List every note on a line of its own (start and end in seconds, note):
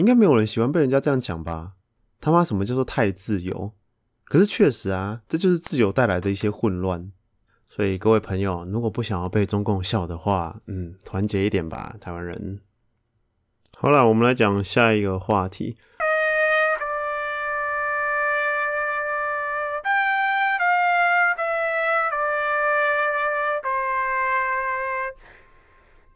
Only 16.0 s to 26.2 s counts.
16.00 16.76 D#5
16.79 19.83 D5
19.84 20.59 G5
20.59 21.35 F5
21.37 22.10 E5
22.10 23.62 D5
23.63 25.15 C5